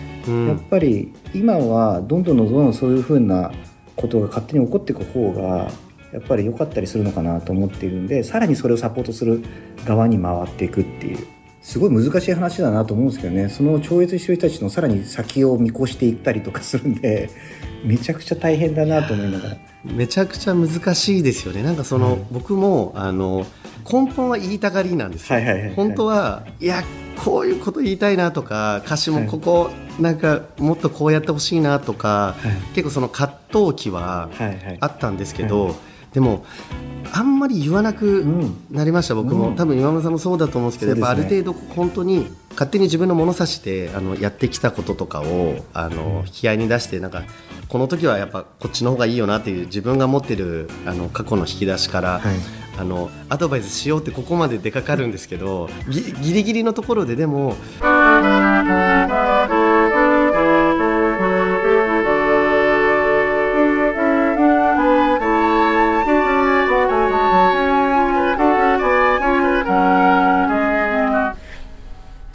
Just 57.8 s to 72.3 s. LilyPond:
<<
  \new Staff \with { instrumentName = "flute" } { \time 4/4 \tempo 4 = 142 d''4 e''4 fis''4 e''8 d''8 | cis''4 d''2 cis''4~ | cis''2 d''2~ | d''2~ d''8 e''4 fis''8~ |
fis''8 gis''4 a''2~ a''8~ | a''8 gis''8 fis''8 gis''8 a''4 gis''4~ | gis''4 fis''4 gis''2 | fis''2 dis''2 | }
  \new Staff \with { instrumentName = "oboe" } { \time 4/4 fis'4 b'8 g'8 a'4 b'4 | a'2 gis'4 a'4~ | a'1~ | a'1~ |
a'8 b'4 cis''2 d''8~ | d''4. cis''2~ cis''8~ | cis''8 b'8 a'4 d''4 cis''8 b'8 | ais'2 gis'4. fis'8 | }
  \new Staff \with { instrumentName = "clarinet" } { \time 4/4 d'2~ d'8 cis'8 b4 | e'4 d'4 e'2 | fis'4 g'8 e'8 fis'2~ | fis'2~ fis'8 e'4 d'8~ |
d'4. e'2 fis'8~ | fis'1 | f'4 fis'2 f'4 | cis'2. c'4 | }
  \new Staff \with { instrumentName = "bassoon" } { \time 4/4 b8 a8 g4 fis4 gis4 | a4 b4 e4 a4 | fis4 a4 d2~ | d4. d'4 cis'4 d'8~ |
d'8 b4 a2 d'8 | cis'4 b8 a8 gis8 fis8 cis'4~ | cis'4 d'8 cis'8 b4 cis'4 | fis2 gis2 | }
>>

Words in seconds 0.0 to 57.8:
うん、やっぱり今はどんどんどんどんそういうふうなことが勝手に起こっていく方がやっぱり良かったりするのかなと思っているんでさらにそれをサポートする側に回っていくっていうすごい難しい話だなと思うんですけどね。その超越してる人たちのさらに先を見越していったりとかするんでめちゃくちゃ大変だなと思いながら。めちゃくちゃ難しいですよね。なんかその、うん、僕もあの根本は言いたがりなんですよ、はいはいはい、本当はいやこういうこと言いたいなとか歌詞もここ、なんかもっとこうやってほしいなとか、はい、結構その葛藤期はあったんですけど、でもあんまり言わなくん。なりました、僕も、うん。多分今村さんもそうだと思うんですけど、やっぱある程度本当に勝手に自分の物差しであのやってきたこととかをあの引き合いに出してなんかこの時はやっぱこっちの方がいいよなっていう自分が持ってるあの過去の引き出しから、はいあのアドバイスしようってここまで出かかるんですけどぎギリギリのところででも